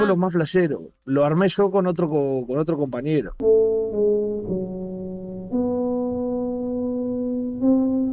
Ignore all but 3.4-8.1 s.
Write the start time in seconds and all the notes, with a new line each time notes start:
3.40 A3
3.92 G#3
4.48 F#3
5.51 B3
7.61 C4